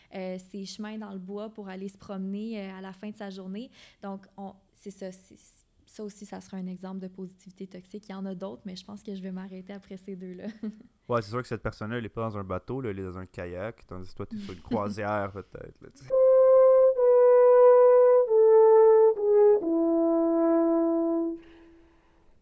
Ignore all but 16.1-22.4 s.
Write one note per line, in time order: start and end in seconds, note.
16.10 16.95 C5
16.95 18.27 B4
18.27 19.15 A4
19.16 19.60 G#4
19.61 21.37 E4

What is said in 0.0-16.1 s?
euh, ses chemins dans le bois pour aller se promener à la fin de sa journée. Donc, c'est ça. Ça aussi, ça sera un exemple de positivité toxique. Il y en a d'autres, mais je pense que je vais m'arrêter après ces deux-là. ouais, c'est sûr que cette personne-là, elle n'est pas dans un bateau, elle est dans un kayak, tandis que toi, tu es sur une croisière, peut-être.